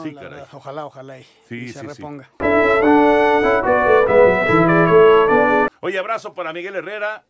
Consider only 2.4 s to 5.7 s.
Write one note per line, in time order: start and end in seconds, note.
2.40 2.62 D4
2.40 2.81 E4
2.40 3.63 A4
2.40 2.82 E5
2.62 2.80 C#4
2.80 3.42 D4
2.80 3.64 F#5
3.42 3.63 C#4
3.42 3.62 E4
3.62 3.86 B3
3.62 4.03 F#4
3.62 4.45 B4
3.62 4.06 D5
3.86 4.06 A3
4.05 4.24 G#3
4.05 4.46 B3
4.05 4.67 E5
4.24 4.45 F#3
4.45 4.89 E3
4.45 5.28 E4
4.45 4.65 A4
4.67 4.87 G#4
4.67 4.86 D5
4.86 5.29 A3
4.86 5.47 A4
4.86 5.27 C#5
5.27 5.68 B3
5.27 5.68 D4
5.27 5.68 D5
5.47 5.68 G#4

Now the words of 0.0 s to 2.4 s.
Sí, Ojalá, ojalá. Y, sí, se reponga.